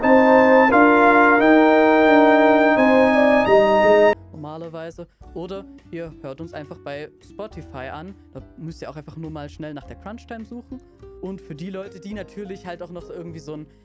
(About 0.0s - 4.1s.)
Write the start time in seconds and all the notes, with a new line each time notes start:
0.00 C4 D#4 C5 A5
0.68 D4 F4 A#4 F5
1.38 D#4 G5
2.06 D4
2.76 C4 C5 G#5
3.14 D5
3.45 G3 D#5 A#5
3.82 G#3